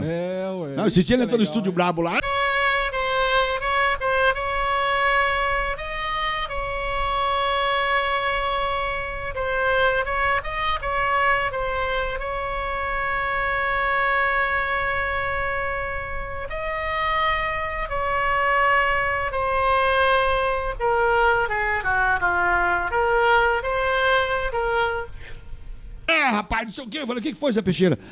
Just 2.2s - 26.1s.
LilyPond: \new Staff \with { instrumentName = "oboe" } { \time 4/4 \tempo 4 = 84 cis''4 c''4 cis''8 c''8 cis''4~ | cis''4 dis''4 cis''2~ | cis''2 c''4 cis''8 dis''8 | cis''4 c''4 cis''2~ |
cis''1 | dis''2 cis''2 | c''2 ais'4 gis'8 fis'8 | f'4 ais'4 c''4~ c''16 ais'8. | }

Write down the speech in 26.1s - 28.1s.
É, rapaz, não sei o quê. Eu falei, o que que foi, Zé Peixeira?